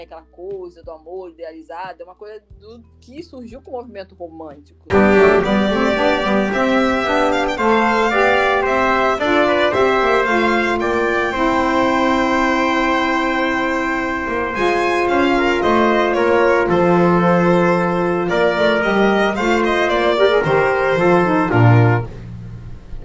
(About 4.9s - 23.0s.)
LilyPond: <<
  \new Staff \with { instrumentName = "violin" } { \time 4/4 \tempo 4 = 112 g'4 d''2 e''4~ | e''8 f''16 g''16 f''2 e''4 | d''4 e''4 f''4 g''4~ | g''1~ |
g''2 gis''4 f''4 | dis''4 cis''4 c''2~ | c''4 d''4 dis''4 f''8 dis''8 | d''4 c''2 ais'4 | }
  \new Staff \with { instrumentName = "trumpet" } { \time 4/4 d'4 g'2.~ | g'4 c''4 d''4 c''4 | a'8 b'8 c''2 d''4 | c''1~ |
c''2.~ c''8 ais'8 | c''4 ais'4 a'2~ | a'4 ais'2 c''4~ | c''8 ais'4. a'4 f'4 | }
  \new Staff \with { instrumentName = "saxophone" } { \time 4/4 b8 a8 b8 c'8 d'8 b8 c'4 | d'4 a'4 g'2 | f'4 g'4 f'2 | e'1~ |
e'2 f'2~ | f'1~ | f'2 g'4 f'4~ | f'8 g'16 gis'16 g'4 f'8 dis'8 d'4 | }
  \new Staff \with { instrumentName = "double bass" } { \time 4/4 g8 fis8 g8 a8 b8 g8 c'4 | b4 a4 b4 c'4 | d'4 c'8 ais8 a4 ais4 | c'1~ |
c'4. ais8 gis4 cis'4 | a4 ais4 f2~ | f4 ais8 a8 g4 a4 | ais4 dis4 f4 ais,4 | }
>>